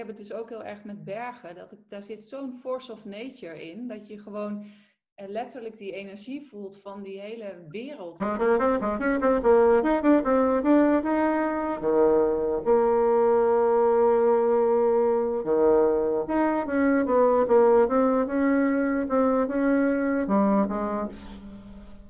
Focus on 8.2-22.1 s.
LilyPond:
\new Staff \with { instrumentName = "bassoon" } { \time 4/4 \tempo 4 = 149 gis8 ais8 c'8 gis8 cis'8 c'8 ais4 | dis'8 d'8 c'4 d'4 dis'4~ | dis'4 dis2 ais4~ | ais1~ |
ais2 dis2 | dis'4 cis'4 b4 ais4 | c'4 cis'2 c'4 | cis'2 g4 gis4 | }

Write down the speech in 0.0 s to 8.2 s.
heb het dus ook heel erg met bergen. Dat ik, daar zit zo'n force of nature in, dat je gewoon letterlijk die energie voelt van die hele wereld